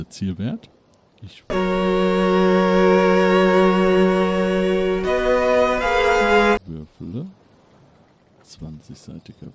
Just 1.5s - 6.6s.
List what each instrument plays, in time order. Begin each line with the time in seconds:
1.50 cello F#3, viola F#4, violin A#4 C#5
5.03 cello B3, violin B4 D#5
5.80 cello A#3, viola G#4, violin F5
6.19 cello G#3